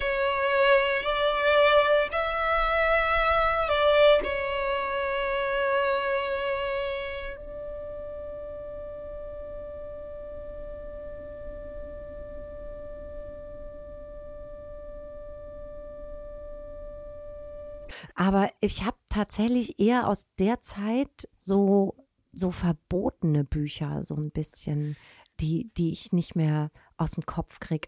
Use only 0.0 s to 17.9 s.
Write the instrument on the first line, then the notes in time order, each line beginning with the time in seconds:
violin
0.00 C#5
1.03 D5
2.11 E5
3.68 D5
4.23 C#5
7.36 D5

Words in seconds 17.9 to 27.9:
Aber ich habe tatsächlich eher aus der Zeit so so verbotene Bücher so ein bisschen die, die ich nicht mehr aus dem Kopf krieg.